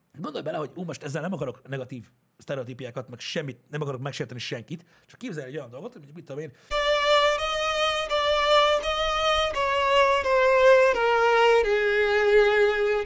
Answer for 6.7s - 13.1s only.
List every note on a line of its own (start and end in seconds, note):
6.70 7.38 D5
7.38 8.08 D#5
8.09 8.79 D5
8.82 9.53 D#5
9.54 10.23 C#5
10.23 10.94 C5
10.94 11.63 A#4
11.63 13.04 G#4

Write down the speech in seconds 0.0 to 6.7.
Gondolj bele, hogy ú, most ezzel nem akarok negatív sztereotípiákat, meg semmit, nem akarok megsérteni senkit, csak képzelj egy olyan dolgot, hogy mit tudom én,